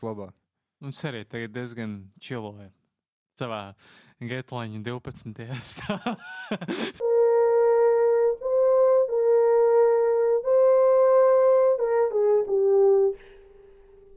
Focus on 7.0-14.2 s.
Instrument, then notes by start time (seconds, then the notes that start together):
horn
7.00 A#4
8.41 C5
9.08 A#4
10.43 C5
11.78 A#4
12.10 G#4
12.47 G4